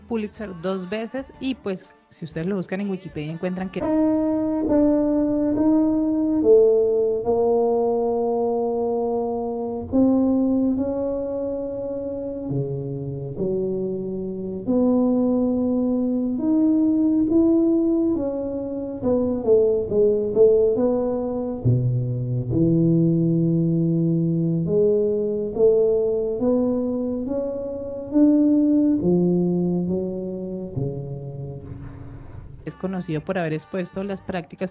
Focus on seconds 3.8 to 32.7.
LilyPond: \new Staff \with { instrumentName = "tuba" } { \time 4/4 \tempo 4 = 69 dis'4 d'4 dis'4 a4 | ais2. c'4 | cis'2 cis4 fis4~ | fis8 b2 dis'4 e'8~ |
e'8 cis'4 b8 a8 gis8 a8 b8~ | b8 b,4 e2~ e8 | gis4 a4 b4 cis'4 | d'4 f4 fis4 cis4 | }